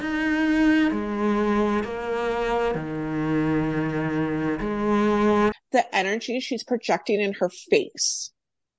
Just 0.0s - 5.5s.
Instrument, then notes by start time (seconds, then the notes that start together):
cello
0.00 D#4
0.91 G#3
1.83 A#3
2.74 D#3
4.60 G#3